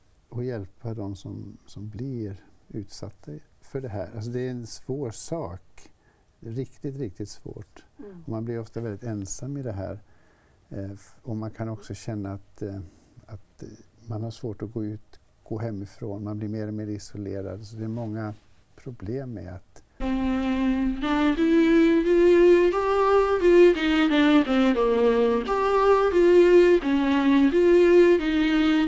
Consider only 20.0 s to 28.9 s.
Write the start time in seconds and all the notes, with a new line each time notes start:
20.00 C4
21.01 D4
21.37 E4
22.05 F4
22.72 G4
23.40 F4
23.75 D#4
24.09 D4
24.45 C4
24.74 A#3
25.46 G4
26.11 F4
26.82 C#4
27.52 F4
28.19 D#4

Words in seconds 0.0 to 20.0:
och hjälpa de som, som blir utsatta för det här. Alltså det är en svår sak. Riktigt, riktigt svårt. Mm. Och man blir ofta väldigt ensam i det här. Eh, och man kan också känna att, eh, att eh, man har svårt att gå ut, gå hemifrån, man blir mer och mer isolerad. Så det är många problem med att